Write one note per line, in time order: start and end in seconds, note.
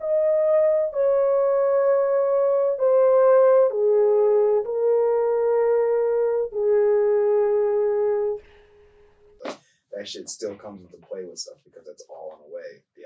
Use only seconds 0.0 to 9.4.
0.00 0.92 D#5
0.92 2.79 C#5
2.79 3.70 C5
3.70 4.64 G#4
4.64 6.52 A#4
6.52 8.39 G#4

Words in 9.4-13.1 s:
Like that shit still comes into play with stuff because it's all in a way, the